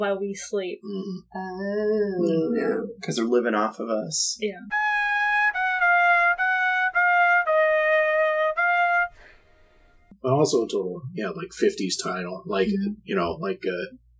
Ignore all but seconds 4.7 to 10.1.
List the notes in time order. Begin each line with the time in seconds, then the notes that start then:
4.70 G#5
5.54 F#5
5.80 F5
6.37 F#5
6.93 F5
7.45 D#5
8.56 F5